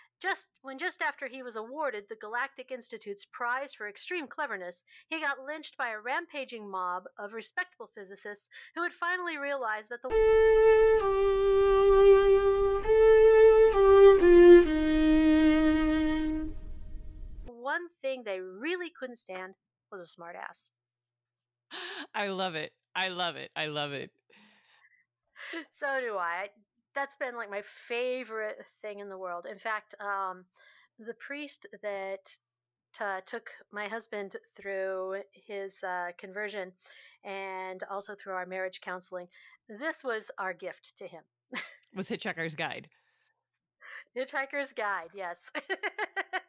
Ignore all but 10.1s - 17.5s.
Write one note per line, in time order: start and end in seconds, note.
10.10 11.00 A4
11.00 12.82 G4
12.84 13.72 A4
13.72 14.18 G4
14.20 14.65 F4
14.65 16.47 D#4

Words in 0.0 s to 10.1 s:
just when just after he was awarded the Galactic Institute's prize for extreme cleverness, he got lynched by a rampaging mob of respectable physicists who had finally realized that the